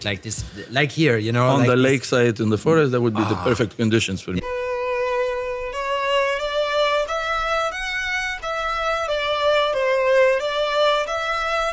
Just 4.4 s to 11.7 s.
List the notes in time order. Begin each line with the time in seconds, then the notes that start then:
4.42 B4
5.72 C#5
6.38 D5
7.08 E5
7.72 F#5
8.42 E5
9.08 D5
9.73 C5
10.39 D5
11.06 E5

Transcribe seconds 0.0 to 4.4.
Like this, like here, you know, on like the lakeside in the forest. That would be the perfect conditions for me.